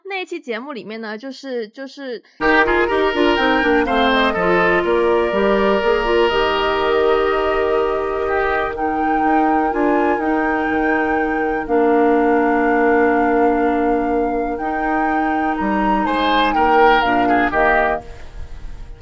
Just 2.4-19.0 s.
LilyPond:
<<
  \new Staff \with { instrumentName = "flute" } { \time 4/4 \tempo 4 = 123 ais'2 g''4 f''8 dis''8~ | dis''4 d''2. | dis''1~ | dis''4 g''2 gis''4 |
g''2. f''4~ | f''1~ | f''4 g''2 ais''4 | gis''4 g''4 f''4 dis''4 | }
  \new Staff \with { instrumentName = "oboe" } { \time 4/4 g'8 gis'8 ais'2 c''4 | a'4 ais'2.~ | ais'1 | g'4 ais'2.~ |
ais'1~ | ais'1~ | ais'1 | c''4 ais'4. gis'8 g'4 | }
  \new Staff \with { instrumentName = "clarinet" } { \time 4/4 dis'8 f'8 g'8 f'8 dis'8 d'8 c'4 | f'2 g'4 gis'8 f'8 | g'1~ | g'4 dis'2 f'4 |
dis'2. d'4~ | d'1~ | d'4 dis'2.~ | dis'2 d'4 ais4 | }
  \new Staff \with { instrumentName = "bassoon" } { \time 4/4 dis4 dis'8 d'8 c'8 ais8 a4 | f4 ais4 g4 ais4 | dis1~ | dis2 dis'4 d'4 |
dis'4 dis2 ais4~ | ais1~ | ais4 dis'2 g4 | gis4 ais4 ais,4 dis4 | }
>>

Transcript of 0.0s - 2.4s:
那一期节目里面呢，就是就是，